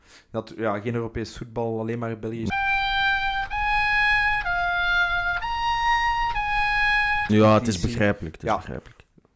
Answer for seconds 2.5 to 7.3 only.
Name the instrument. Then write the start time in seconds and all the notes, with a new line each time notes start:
oboe
2.50 G5
3.50 G#5
4.45 F5
5.41 A#5
6.34 G#5